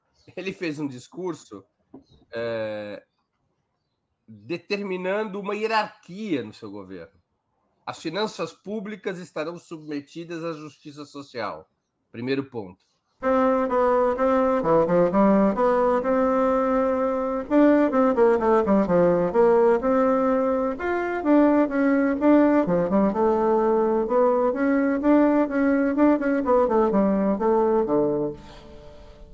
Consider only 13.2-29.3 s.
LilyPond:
\new Staff \with { instrumentName = "bassoon" } { \time 4/4 \tempo 4 = 127 c'4 b4 c'4 e8 f8 | g4 b4 c'2~ | c'4 d'4 c'8 ais8 a8 g8 | f4 ais4 c'2 |
f'4 d'4 cis'4 d'4 | f8 g8 a2 b4 | cis'4 d'4 cis'4 d'8 cis'8 | b8 a8 g4 a4 d4 | }